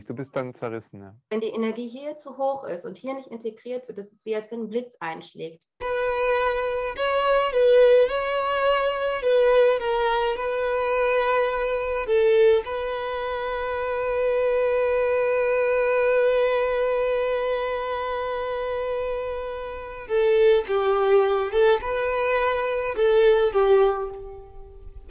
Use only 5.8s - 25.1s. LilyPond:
\new Staff \with { instrumentName = "violin" } { \time 4/4 \tempo 4 = 105 b'2 cis''4 b'4 | cis''2 b'4 ais'4 | b'2. a'4 | b'1~ |
b'1~ | b'1~ | b'4 a'4 g'4. a'8 | b'2 a'4 g'4 | }